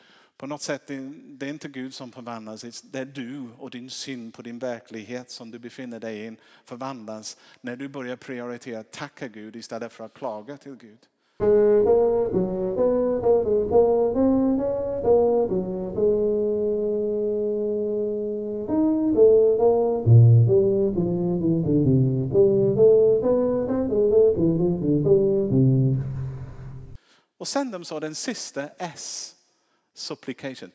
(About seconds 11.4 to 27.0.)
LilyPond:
\new Staff \with { instrumentName = "tuba" } { \time 4/4 \tempo 4 = 132 gis4 ais4 fis4 b4 | ais8 gis8 ais4 c'4 cis'4 | ais4 fis4 gis2~ | gis1 |
dis'4 a4 ais4 ais,4 | g4 f4 e8 d8 c4 | g4 a4 b4 c'8 gis8 | a8 e8 f8 d8 g4 c4 | }